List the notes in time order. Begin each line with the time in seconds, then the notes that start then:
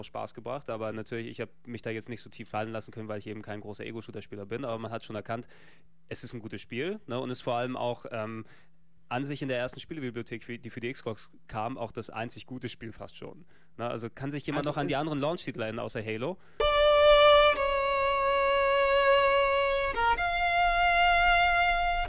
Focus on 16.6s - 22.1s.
16.60 D5
17.56 C#5
19.94 A#4
20.17 F5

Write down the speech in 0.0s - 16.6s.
auch Spaß gebracht, aber natürlich, ich habe mich da jetzt nicht so tief fallen lassen können, weil ich eben kein großer Ego-Shooter-Spieler bin, aber man hat schon erkannt, es ist ein gutes Spiel ne, und ist vor allem auch ähm, an sich in der ersten Spielebibliothek, die für die Xbox kam, auch das einzig gute Spiel fast schon. Ne, also kann sich jemand also noch an die anderen Launch-Titel erinnern außer Halo?